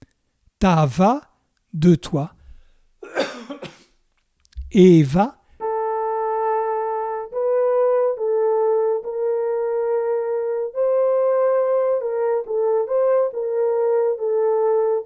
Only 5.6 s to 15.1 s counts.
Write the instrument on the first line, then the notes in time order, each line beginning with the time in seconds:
horn
5.60 A4
7.31 B4
8.17 A4
9.03 A#4
10.74 C5
12.01 A#4
12.46 A4
12.87 C5
13.33 A#4
14.18 A4